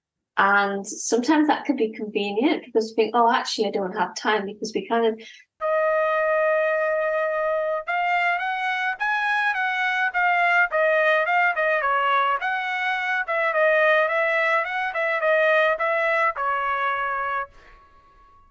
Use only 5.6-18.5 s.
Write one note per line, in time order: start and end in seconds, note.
5.60 7.86 D#5
7.86 8.38 F5
8.38 8.95 F#5
8.99 9.54 G#5
9.54 10.11 F#5
10.13 10.70 F5
10.71 11.26 D#5
11.26 11.54 F5
11.55 11.81 D#5
11.81 12.38 C#5
12.41 13.25 F#5
13.27 13.53 E5
13.53 14.08 D#5
14.08 14.64 E5
14.64 14.93 F#5
14.93 15.20 E5
15.20 15.77 D#5
15.78 16.35 E5
16.36 17.49 C#5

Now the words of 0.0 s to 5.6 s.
and sometimes that can be convenient because we think, oh, actually, I don't have time because we kind of